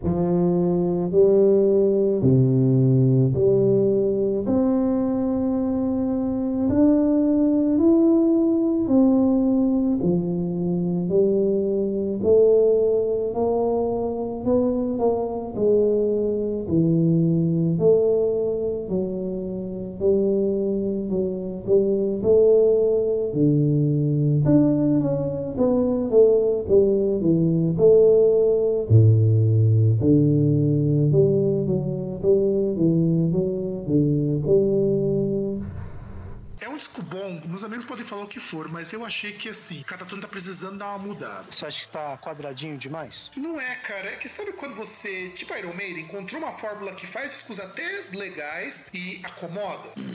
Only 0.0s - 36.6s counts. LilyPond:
\new Staff \with { instrumentName = "tuba" } { \time 4/4 \tempo 4 = 54 f4 g4 c4 g4 | c'2 d'4 e'4 | c'4 f4 g4 a4 | ais4 b8 ais8 gis4 e4 |
a4 fis4 g4 fis8 g8 | a4 d4 d'8 cis'8 b8 a8 | g8 e8 a4 a,4 d4 | g8 fis8 g8 e8 fis8 d8 g4 | }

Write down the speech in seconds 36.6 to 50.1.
É um disco bom, meus amigos podem falar o que for, mas eu achei que assim, o Catatonia tá precisando dar uma mudada. Você acha que tá quadradinho demais? Não é, cara. É que sabe quando você, tipo Iron Maiden, encontrou uma fórmula que faz discos até legais e acomoda?